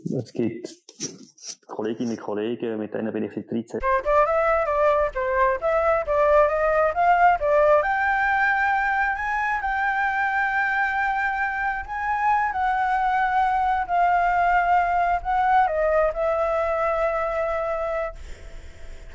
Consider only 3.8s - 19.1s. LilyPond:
\new Staff \with { instrumentName = "flute" } { \time 4/4 \tempo 4 = 134 c''8 d''8 e''4 d''4 c''4 | e''4 d''4 dis''4 f''4 | d''4 g''2. | gis''4 g''2.~ |
g''2 gis''4. fis''8~ | fis''2~ fis''8 f''4.~ | f''4. fis''4 dis''4 e''8~ | e''1 | }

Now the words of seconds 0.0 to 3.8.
es gibt Kolleginnen und Kollegen, mit denen bin ich seit 13